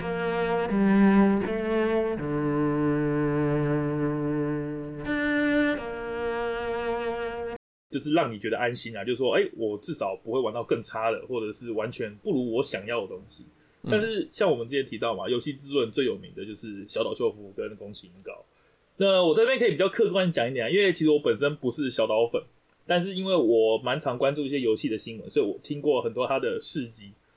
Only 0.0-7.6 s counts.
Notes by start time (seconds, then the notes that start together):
0.00 A#3
0.69 G3
1.46 A3
2.17 D3
5.05 D4
5.77 A#3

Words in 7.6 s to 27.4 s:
就是让你觉得安心啊，就是说，哎、欸，我至少不会玩到更差的，或者是完全不如我想要的东西。但是像我们之前提到嘛，游戏之盾最有名的就是小岛秀夫跟宫崎英高。那我这边可以比较客观讲一点啊，因为其实我本身不是小岛粉，但是因为我蛮常关注一些游戏的新闻，所以我听过很多他的事迹，